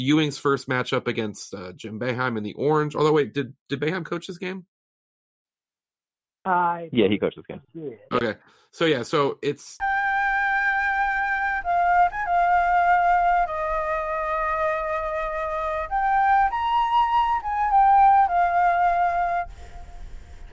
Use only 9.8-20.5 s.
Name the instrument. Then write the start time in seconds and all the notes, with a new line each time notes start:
flute
9.80 G5
11.63 F5
12.11 G#5
12.25 F5
13.46 D#5
15.89 G5
16.50 A#5
17.42 G#5
17.70 G5
18.28 F5